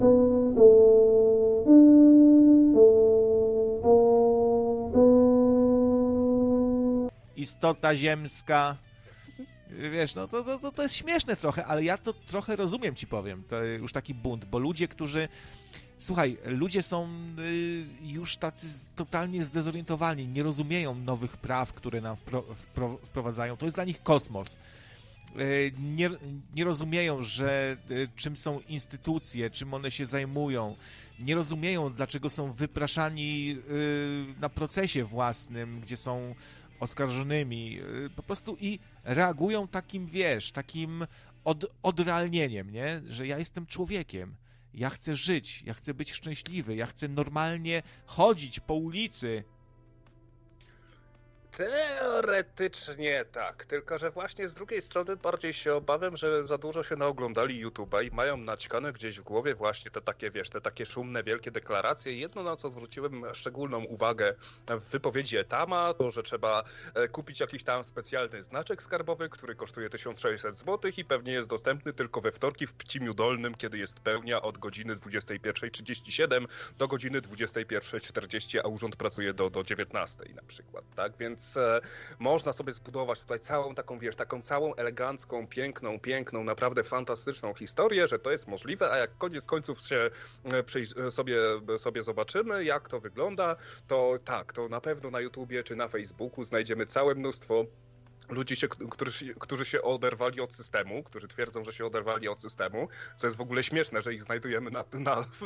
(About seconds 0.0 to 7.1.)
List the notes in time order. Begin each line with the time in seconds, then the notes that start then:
0.00 B3
0.56 A3
1.65 D4
2.73 A3
3.83 A#3
4.93 B3